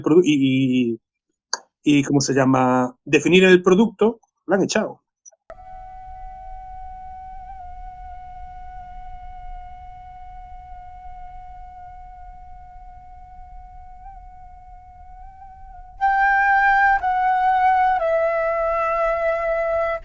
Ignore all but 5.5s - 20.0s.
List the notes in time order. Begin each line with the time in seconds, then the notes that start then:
5.50 F#5
15.99 G5
17.00 F#5
17.99 E5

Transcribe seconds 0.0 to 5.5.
producto y, y, ¿cómo se llama? Definir el producto, la han echado.